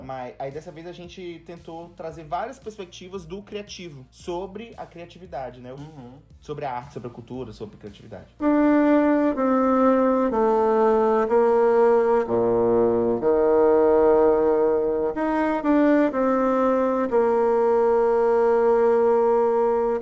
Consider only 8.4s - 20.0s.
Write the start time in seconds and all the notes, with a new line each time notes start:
8.40 D4
9.35 C4
10.30 A3
11.28 A#3
12.27 A#2
13.20 D#3
15.14 D#4
15.63 D4
16.12 C4
17.10 A#3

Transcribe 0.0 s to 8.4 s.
Mas aí dessa vez a gente tentou trazer várias perspectivas do criativo sobre a criatividade, né? Uhum. Sobre a arte, sobre a cultura, sobre a criatividade.